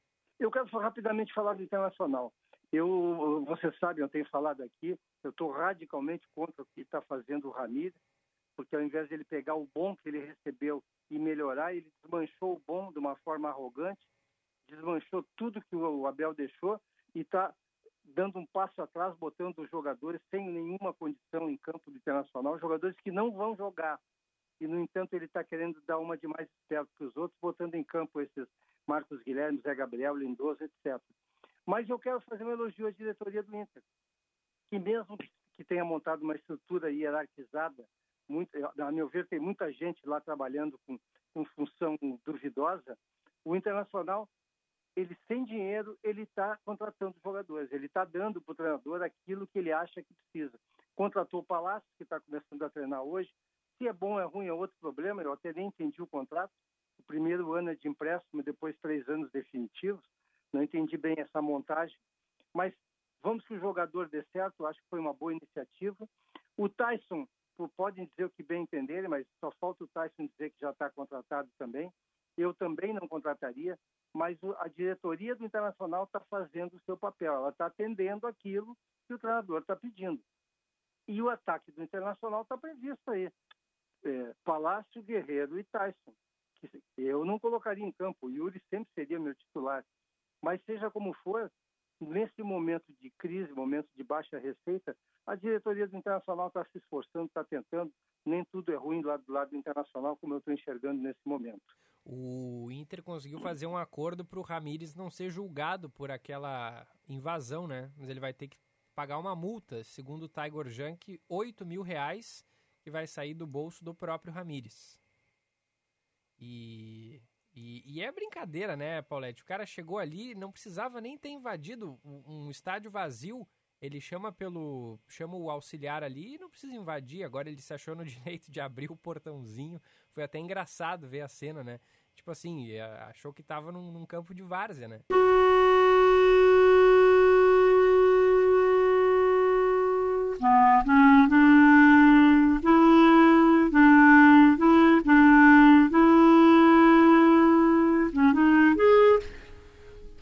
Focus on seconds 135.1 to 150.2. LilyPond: \new Staff \with { instrumentName = "clarinet" } { \time 4/4 \tempo 4 = 136 fis'1~ | fis'1~ | fis'1 | b4 cis'4 d'2~ |
d'4 e'2~ e'8 d'8~ | d'4. e'4 d'4.~ | d'8 e'2.~ e'8~ | e'4. cis'8 dis'4 gis'4 | }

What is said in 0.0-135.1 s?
Eu quero rapidamente falar do Internacional. Eu, você sabe, eu tenho falado aqui, eu estou radicalmente contra o que está fazendo o Ramírez, porque ao invés de ele pegar o bom que ele recebeu e melhorar, ele desmanchou o bom de uma forma arrogante, desmanchou tudo que o Abel deixou e está dando um passo atrás, botando os jogadores sem nenhuma condição em campo do internacional, jogadores que não vão jogar. E, no entanto, ele está querendo dar uma de mais esperto que os outros, botando em campo esses Marcos Guilherme, Zé Gabriel, Lindoso, etc. Mas eu quero fazer um elogio à diretoria do Inter, que mesmo que tenha montado uma estrutura hierarquizada, muito, a meu ver, tem muita gente lá trabalhando com, com função duvidosa, o Internacional, ele sem dinheiro, ele está contratando jogadores, ele está dando para o treinador aquilo que ele acha que precisa. Contratou o Palácio, que está começando a treinar hoje, se é bom é ruim é outro problema, eu até nem entendi o contrato, o primeiro ano é de empréstimo, depois três anos definitivos, não entendi bem essa montagem, mas vamos que o jogador dê certo, acho que foi uma boa iniciativa. O Tyson, podem dizer o que bem entenderem, mas só falta o Tyson dizer que já está contratado também. Eu também não contrataria, mas a diretoria do Internacional está fazendo o seu papel, ela está atendendo aquilo que o treinador está pedindo. E o ataque do Internacional está previsto aí. É, Palácio, Guerreiro e Tyson. Que eu não colocaria em campo, o Yuri sempre seria meu titular. Mas seja como for, nesse momento de crise, momento de baixa receita, a diretoria do Internacional está se esforçando, está tentando. Nem tudo é ruim do lado, do lado internacional, como eu estou enxergando nesse momento. O Inter conseguiu fazer um acordo para o Ramires não ser julgado por aquela invasão, né? Mas ele vai ter que pagar uma multa, segundo o Tiger Junk, 8 mil reais, que vai sair do bolso do próprio Ramires. E e, e, é brincadeira, né, Paulette? O cara chegou ali, não precisava nem ter invadido um, um, estádio vazio. Ele chama pelo. chama o auxiliar ali e não precisa invadir. Agora ele se achou no direito de abrir o portãozinho. Foi até engraçado ver a cena, né? Tipo assim, é, achou que tava num, num campo de várzea, né?